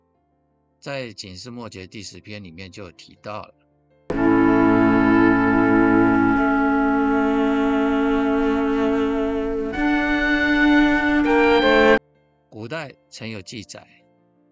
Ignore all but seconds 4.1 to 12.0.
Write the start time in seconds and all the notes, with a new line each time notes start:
4.10 A2 C#4 E4 A4
6.36 A3 A4 E5
9.72 D4 F#5
11.23 A#3 A#4 G5
11.60 A3 C5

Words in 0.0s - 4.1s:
在《警示末节》第十篇里面就有提到了，